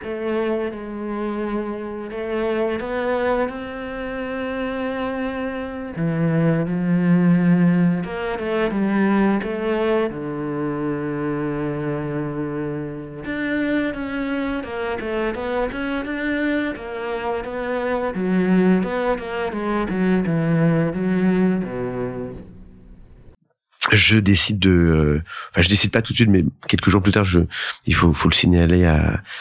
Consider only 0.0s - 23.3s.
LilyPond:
\new Staff \with { instrumentName = "cello" } { \time 4/4 \tempo 4 = 86 a4 gis2 a4 | b4 c'2.~ | c'8 e4 f2 ais8 | a8 g4 a4 d4.~ |
d2. d'4 | cis'4 ais8 a8 b8 cis'8 d'4 | ais4 b4 fis4 b8 ais8 | gis8 fis8 e4 fis4 b,4 | }